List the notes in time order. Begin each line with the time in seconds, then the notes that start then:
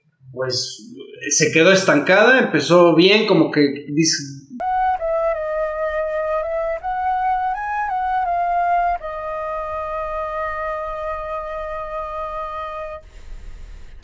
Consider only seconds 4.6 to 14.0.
4.60 F#5
4.99 E5
5.34 D#5
6.42 E5
6.81 F#5
7.54 G#5
7.89 F#5
8.25 F5
8.99 D#5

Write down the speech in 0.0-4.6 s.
pues, se quedó estancada, empezó bien, como que dice,